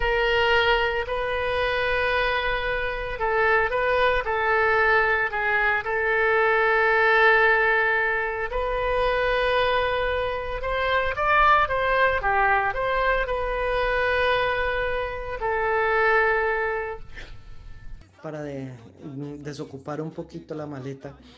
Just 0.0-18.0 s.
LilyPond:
\new Staff \with { instrumentName = "oboe" } { \time 4/4 \tempo 4 = 113 ais'2 b'2~ | b'2 a'4 b'4 | a'2 gis'4 a'4~ | a'1 |
b'1 | c''4 d''4 c''4 g'4 | c''4 b'2.~ | b'4 a'2. | }